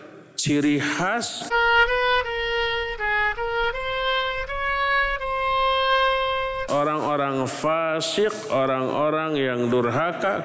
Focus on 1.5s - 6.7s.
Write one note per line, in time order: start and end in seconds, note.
1.50 1.86 A#4
1.86 2.23 B4
2.23 2.97 A#4
2.98 3.35 G#4
3.37 3.73 A#4
3.73 4.47 C5
4.47 5.19 C#5
5.19 6.68 C5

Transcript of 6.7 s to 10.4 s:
orang-orang fasik, orang-orang yang durhaka